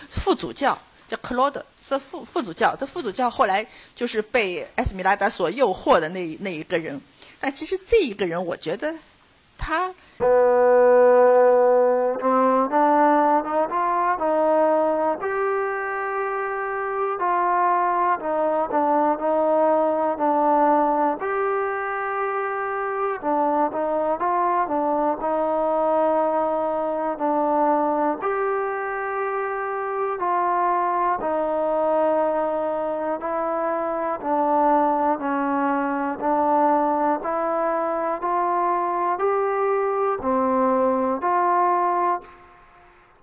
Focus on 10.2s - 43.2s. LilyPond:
\new Staff \with { instrumentName = "trombone" } { \time 4/4 \tempo 4 = 60 b2 c'8 d'8. dis'16 f'8 | dis'4 g'2 f'4 | dis'8 d'8 dis'4 d'4 g'4~ | g'4 d'8 dis'8 f'8 d'8 dis'4~ |
dis'4 d'4 g'2 | f'4 dis'2 e'4 | d'4 cis'4 d'4 e'4 | f'4 g'4 c'4 f'4 | }